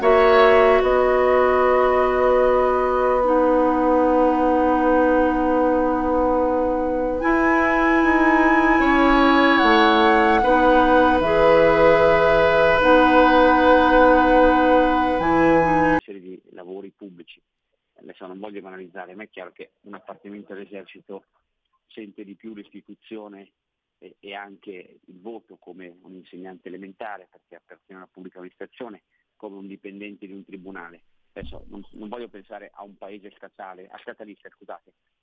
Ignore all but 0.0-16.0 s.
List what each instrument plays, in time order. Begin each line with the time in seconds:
0.00 bassoon A#3, clarinet F#4, oboe C#5, flute E5
0.81 bassoon B3, oboe B4, flute D#5
3.21 clarinet D#4, flute F#5
7.20 clarinet E4, bassoon E4, flute G#5
8.03 bassoon D#4
8.79 bassoon C#4, oboe C#5
9.57 bassoon A3, flute F#5
10.43 bassoon B3, clarinet D#4, oboe B4
11.20 bassoon E3, clarinet G#4, flute E5
12.80 bassoon B3, clarinet D#4, flute F#5
15.19 bassoon E3, clarinet E4, flute G#5
15.62 clarinet D#4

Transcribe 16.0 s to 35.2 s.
serie di lavori pubblici. Adesso non voglio banalizzare, ma è chiaro che un appartenimento all'esercito sente di più l'istituzione e, e anche il voto come un insegnante elementare perché appartiene alla pubblica amministrazione, come un dipendente di un tribunale. Adesso non, non voglio pensare a un paese statale, a statalista, scusate,